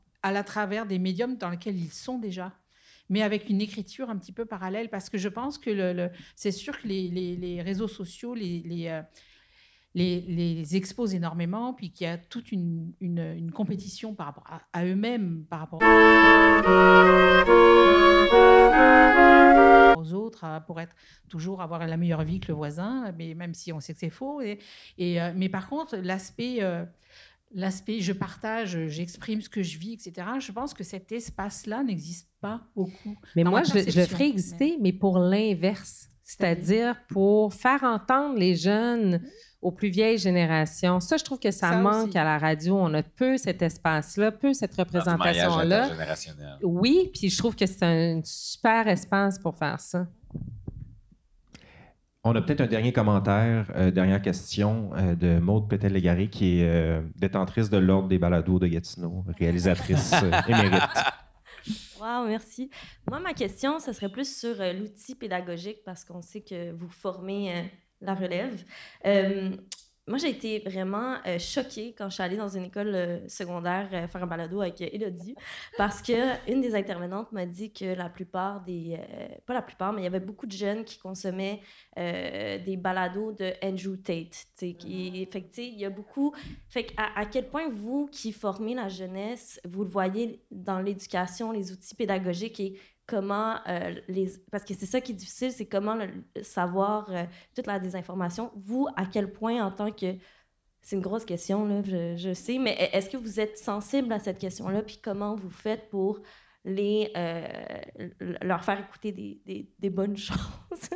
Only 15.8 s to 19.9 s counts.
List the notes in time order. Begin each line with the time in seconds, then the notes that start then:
15.80 A3 E4 A4 C#5
16.22 G#3
16.62 F#3 F#4 A#4 D#5
17.05 C5
17.45 A#3 F4 C#5
17.85 G#3
18.29 A#3 F#4 F#5
18.68 D#4 G#4
18.76 C4
19.12 C#4 F4 F5
19.53 G4 A#4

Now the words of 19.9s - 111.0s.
aux autres, pour être toujours avoir la meilleure vie que le voisin, mais même si on sait que c'est faux. Et, et, euh, mais par contre, l'aspect euh, l'aspect je partage, j'exprime ce que je vis, etc. Je pense que cet espace-là n'existe pas beaucoup. Mais moi, je, je le ferais exister, mais pour l'inverse. C'est-à-dire pour faire entendre les jeunes aux plus vieilles générations. Ça, je trouve que ça, Ça manque aussi. à la radio. On a peu cet espace-là, peu cette représentation-là. Oui, puis je trouve que c'est un super espace pour faire ça. On a peut-être un dernier commentaire, euh, dernière question euh, de Maude Pétel-Légaré, qui est euh, détentrice de l'Ordre des balados de Gatineau, réalisatrice émérite. Wow, merci. Moi, ma question, ce serait plus sur l'outil pédagogique parce qu'on sait que vous formez la relève. Moi, j'ai été vraiment euh, choquée quand je suis allée dans une école euh, secondaire euh, faire un balado avec Élodie parce que une des intervenantes m'a dit que la plupart des... pas la plupart, mais il y avait beaucoup de jeunes qui consommaient des balados de Andrew Tate. Qui, fait que, tu sais, il y a beaucoup... Fait que à, à quel point vous, qui formez la jeunesse, vous le voyez dans l'éducation, les outils pédagogiques et comment euh, les... Parce que c'est ça qui est difficile, c'est comment le- savoir euh, toute la désinformation. Vous, à quel point en tant que... C'est une grosse question, là, je, je sais, mais e, est-ce que vous êtes sensible à cette question-là, puis comment vous faites pour les, euh, leur faire écouter des, des- des bonnes choses,